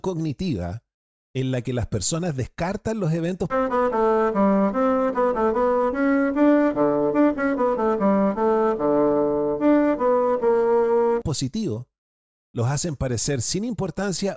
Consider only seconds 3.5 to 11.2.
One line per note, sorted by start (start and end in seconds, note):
3.50 3.69 C4
3.69 3.89 B3
3.91 4.31 A3
4.33 4.72 G3
4.72 5.13 C4
5.13 5.34 B3
5.34 5.53 A3
5.53 5.92 B3
5.92 6.32 C#4
6.34 6.73 D4
6.73 7.12 D3
7.12 7.33 D4
7.36 7.56 C#4
7.56 7.76 B3
7.76 7.96 A3
7.99 8.34 G3
8.34 8.75 A3
8.78 9.58 D3
9.58 9.97 D4
9.97 10.38 B3
10.40 11.21 A#3